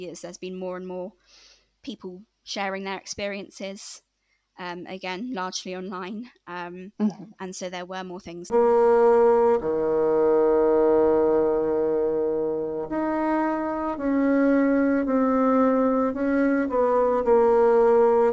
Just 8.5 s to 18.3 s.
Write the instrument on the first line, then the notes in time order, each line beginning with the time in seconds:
bassoon
8.50 A#3
9.61 D#3
12.89 D#4
13.97 C#4
15.06 C4
16.13 C#4
16.69 B3
17.24 A#3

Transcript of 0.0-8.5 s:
years, there's been more and more people sharing their experiences. Um, again, largely online, um, mm-hmm. and so there were more things